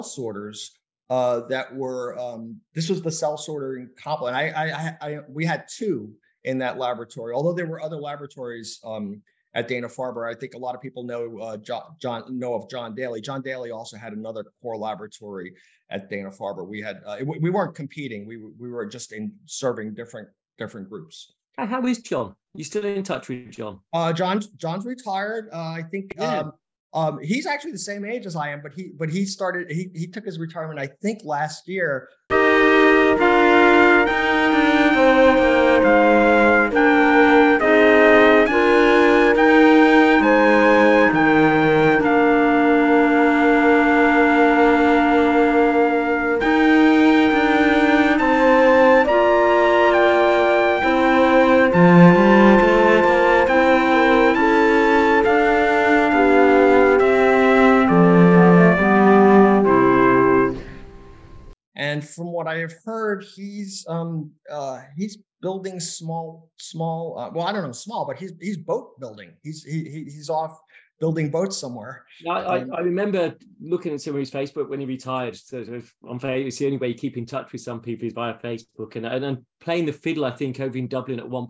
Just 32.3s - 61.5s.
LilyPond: <<
  \new Staff \with { instrumentName = "trumpet" } { \time 4/4 \tempo 4 = 68 dis''4 f''4 g''2 | f''4 g''4 dis''4 gis''4 | g''4 gis''4 g''4 f''4~ | f''1 |
g''2 a''4 ais''4 | g''2 a''2 | g''4 a''4 f''2 | e''4 d''2 c''4 | }
  \new Staff \with { instrumentName = "horn" } { \time 4/4 ais'2. c''4~ | c''4 ais'4 gis'4 ais'4~ | ais'4 c''4 ais'2~ | ais'1~ |
ais'2 c''4 d''4~ | d''4 c''2.~ | c''8 ais'8 a'2 g'4~ | g'4 a'4 g'2 | }
  \new Staff \with { instrumentName = "clarinet" } { \time 4/4 g'4 f'4 dis'2~ | dis'4 d'4 dis'4 f'4 | dis'2. d'4~ | d'1 |
dis'2. f'4~ | f'4 e'4 f'2 | e'2 d'2 | c'4. b16 a16 b4 e'4 | }
  \new Staff \with { instrumentName = "cello" } { \time 4/4 dis'4 d'4 dis'8 d'8 c'8 ais8 | gis4 ais4 c'4 d'4 | dis'4 gis4 dis4 ais4~ | ais1 |
dis'4 d'4 c'4 ais4~ | ais4 c'4 f8 g8 a8 ais8 | c'4 cis'4 d'4 b4 | c'4 f4 g4 c4 | }
>>